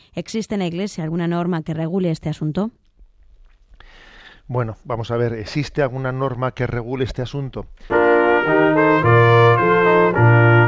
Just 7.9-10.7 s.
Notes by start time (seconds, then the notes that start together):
7.90 A#3 D4 F4 A#4
8.44 D#3 D#4 G4
8.73 A4 C5
9.02 A#2 F4 A#4 D5
9.56 F3 A4 C5
9.84 D#4
10.14 A#2 D4 F4 A#4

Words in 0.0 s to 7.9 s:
¿Existe en la Iglesia alguna norma que regule este asunto? Bueno, vamos a ver, ¿existe alguna norma que regule este asunto?